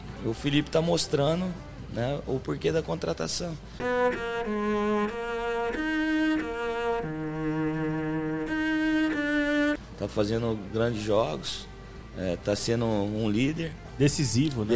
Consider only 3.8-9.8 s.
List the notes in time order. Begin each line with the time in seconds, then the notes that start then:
3.80 B3
4.14 A#3
4.45 G#3
5.09 A#3
5.74 D#4
6.40 A#3
7.03 D#3
8.47 D#4
9.13 D4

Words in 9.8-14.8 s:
Tá fazendo grandes jogos, é, tá sendo um líder Decisivo, né?